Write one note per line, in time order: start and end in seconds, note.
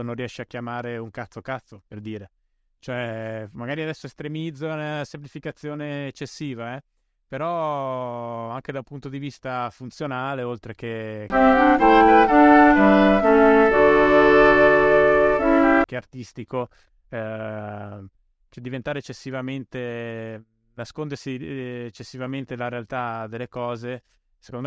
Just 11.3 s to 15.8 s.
11.30 11.54 C4
11.30 11.78 C4
11.30 11.78 G4
11.30 11.54 E5
11.54 11.78 D4
11.54 11.78 F#5
11.78 12.27 A3
11.78 12.26 E4
11.78 12.03 C5
11.78 12.26 G5
12.07 12.27 B4
12.26 12.75 D4
12.26 13.20 D4
12.26 12.74 A4
12.26 12.74 F#5
12.74 13.21 G3
12.74 13.22 B4
12.74 13.71 E5
13.20 13.69 A3
13.20 13.68 C#4
13.20 15.61 A4
13.70 15.37 D3
13.70 15.38 F#4
13.70 15.39 D5
15.37 15.84 C#4
15.37 15.84 E4
15.37 15.84 E5
15.61 15.84 G4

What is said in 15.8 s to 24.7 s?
che artistico, eh, cioè diventare eccessivamente, nascondersi eh, eccessivamente la realtà delle cose, secondo